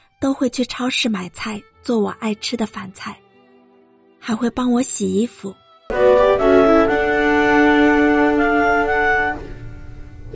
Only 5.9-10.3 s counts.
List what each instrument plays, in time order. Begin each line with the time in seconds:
5.90 double bass B3, viola F#4, horn B4, clarinet D5
6.17 viola G4
6.38 double bass C#4, viola F#4, horn A4, clarinet E5
6.65 viola E4
6.87 double bass D4, viola D4, clarinet F#5
8.37 clarinet F5
8.86 clarinet F#5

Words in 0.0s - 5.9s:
都会去超市买菜做我爱吃的饭菜，还会帮我洗衣服，